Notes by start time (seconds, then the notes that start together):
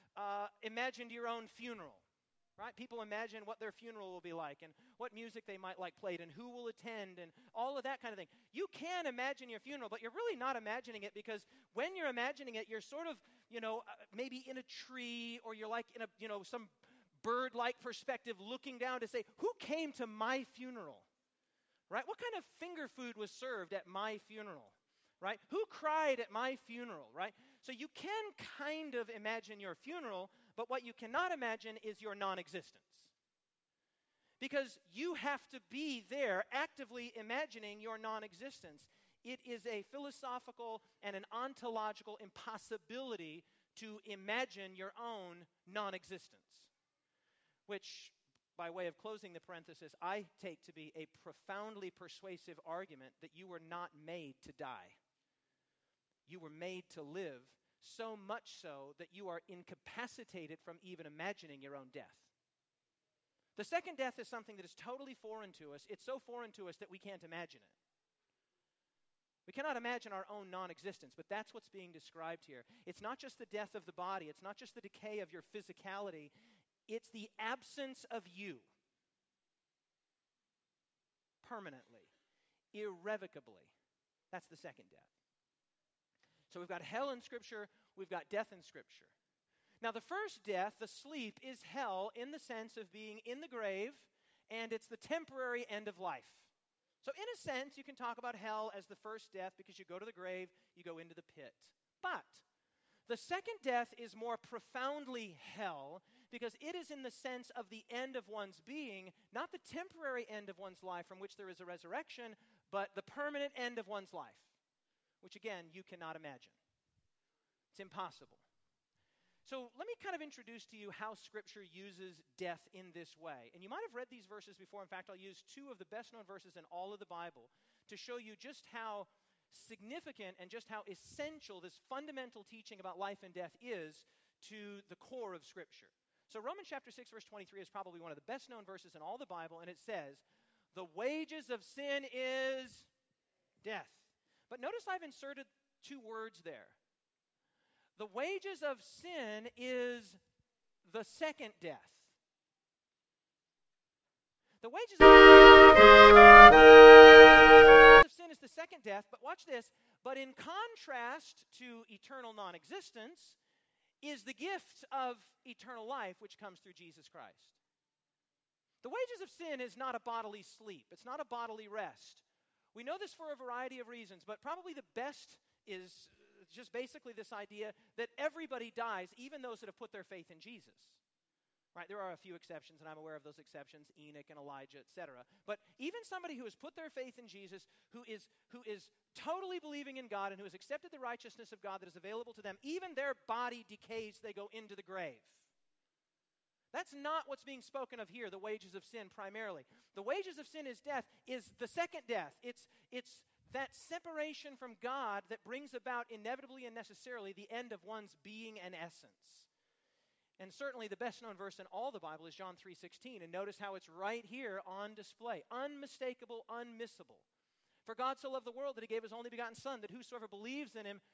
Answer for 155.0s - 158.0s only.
155.00 D#4 G4 A#4 D#5
155.75 G#3 G#4 C5
156.14 D5 F5
156.48 D#3 A#4 D#5 G5
157.66 C#5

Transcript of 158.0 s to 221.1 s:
of sin is the second death, but watch this. But in contrast to eternal non existence, is the gift of eternal life which comes through Jesus Christ. The wages of sin is not a bodily sleep, it's not a bodily rest. We know this for a variety of reasons, but probably the best is just basically this idea that everybody dies, even those that have put their faith in Jesus. Right, there are a few exceptions, and I'm aware of those exceptions, Enoch and Elijah, etc. But even somebody who has put their faith in Jesus, who is, who is totally believing in God and who has accepted the righteousness of God that is available to them, even their body decays, they go into the grave. That's not what's being spoken of here, the wages of sin primarily. The wages of sin is death, is the second death. It's, it's that separation from God that brings about inevitably and necessarily the end of one's being and essence. And certainly the best known verse in all the Bible is John 3:16 and notice how it's right here on display. Unmistakable, unmissable. For God so loved the world that he gave his only begotten son that whosoever believes in him